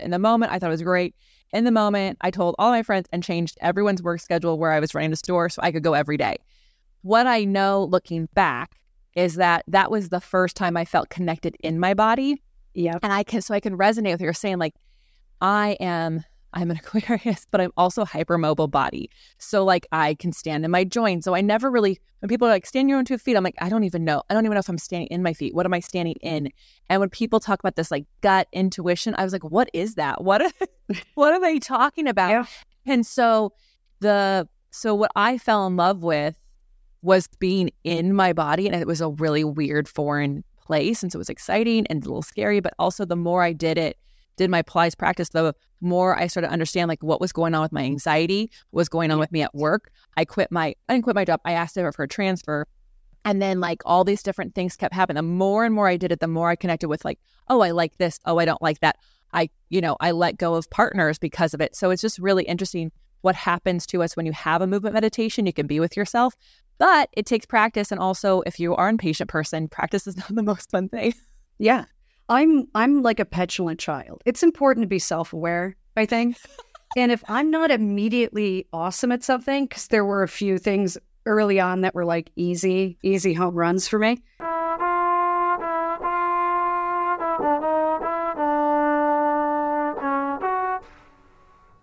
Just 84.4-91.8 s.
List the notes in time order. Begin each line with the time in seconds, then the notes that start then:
84.40 E4
84.79 F4
85.60 E4
86.03 F4
87.19 E4
87.41 D4
87.61 D#4
88.02 E4
88.36 D4
90.00 C#4
90.41 F#4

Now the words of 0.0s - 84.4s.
In the moment, I thought it was great. In the moment, I told all my friends and changed everyone's work schedule where I was running the store so I could go every day. What I know looking back is that that was the first time I felt connected in my body. Yeah. And I can, so I can resonate with you saying, like, I am I'm an Aquarius, but I'm also hypermobile body. So like I can stand in my joints. So I never really when people are like stand your own two feet, I'm like, I don't even know. I don't even know if I'm standing in my feet. What am I standing in? And when people talk about this like gut intuition, I was like, what is that? What are, what are they talking about? Yeah. And so the so what I fell in love with was being in my body and it was a really weird foreign place and so it was exciting and a little scary but also the more I did it did my Pilates practice, the more I started to understand like what was going on with my anxiety, what was going on with me at work. I quit my I didn't quit my job. I asked her for a transfer. And then like all these different things kept happening. The more and more I did it, the more I connected with like, oh, I like this. Oh, I don't like that. I, you know, I let go of partners because of it. So it's just really interesting what happens to us when you have a movement meditation. You can be with yourself, but it takes practice. And also, if you are an impatient person, practice is not the most fun thing. Yeah. I'm I'm like a petulant child. It's important to be self-aware, I think. and if I'm not immediately awesome at something cuz there were a few things early on that were like easy easy home runs for me,